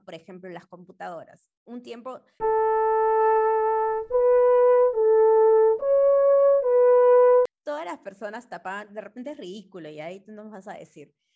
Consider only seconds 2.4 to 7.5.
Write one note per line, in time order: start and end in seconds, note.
2.40 4.07 A4
4.10 4.94 B4
4.94 5.78 A4
5.79 6.63 C#5
6.63 7.46 B4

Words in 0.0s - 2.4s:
Por ejemplo, las computadoras. Un tiempo,